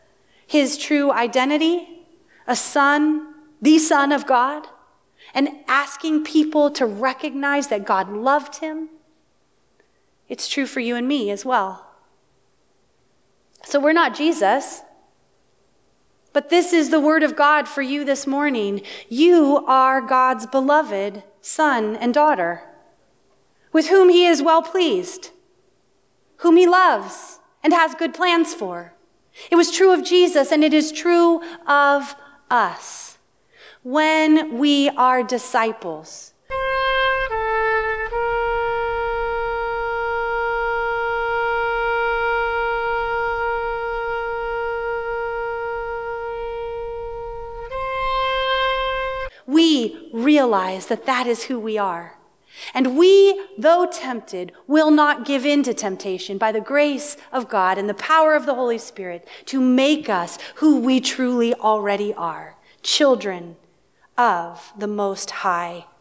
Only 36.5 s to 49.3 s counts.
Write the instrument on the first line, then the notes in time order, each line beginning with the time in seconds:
oboe
36.50 C5
37.29 A4
38.11 A#4
47.70 C5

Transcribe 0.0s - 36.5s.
his true identity, a son, the son of God, and asking people to recognize that God loved him. It's true for you and me as well. So we're not Jesus. But this is the word of God for you this morning. You are God's beloved son and daughter, with whom he is well pleased, whom he loves and has good plans for. It was true of Jesus and it is true of us. When we are disciples,